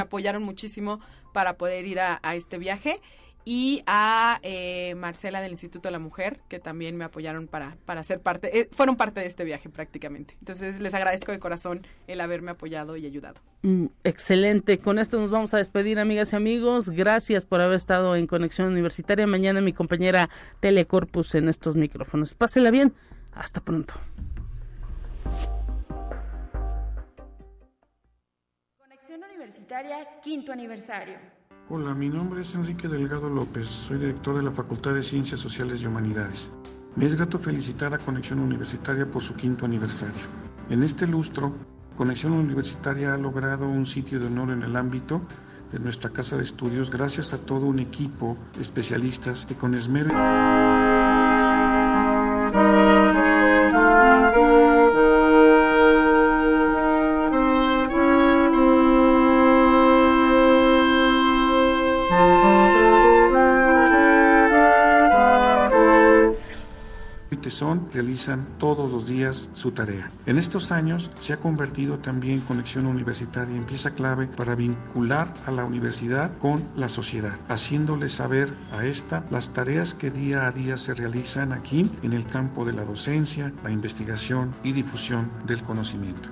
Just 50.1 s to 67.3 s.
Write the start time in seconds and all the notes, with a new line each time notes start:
50.10 G#2 C4 D#4 G#4
51.93 G#3
52.52 G3 D#4 A#4 D#5
53.11 G#3 G#4 C#5
53.41 C5
53.71 A3 F4 F5
53.98 C4
54.31 A#3 D4 A#4
54.90 D#3 D#4 G5
56.72 D#4
57.31 C4 C5
57.88 E4 C#5
57.94 C#4
58.52 C4 C5
62.09 F3 F4 A5
62.40 G3
62.72 A3
63.00 A#3
63.28 C4 G5
63.63 E4
63.75 A#4
63.89 C#4 A4
64.49 D4 F5
65.09 G#3 B3 B4
65.45 E5
65.55 D5
65.69 A3 E4 A4 C5